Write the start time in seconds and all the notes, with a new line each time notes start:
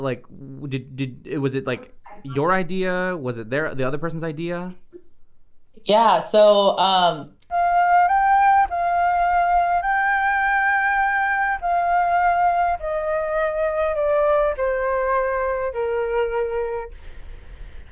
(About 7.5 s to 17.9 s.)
7.50 F5
8.07 G5
8.70 F5
9.82 G5
11.61 F5
12.79 D#5
13.95 D5
14.57 C5
15.73 A#4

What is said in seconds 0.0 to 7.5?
like did did was it like your idea? Was it their the other person's idea? Yeah. So um,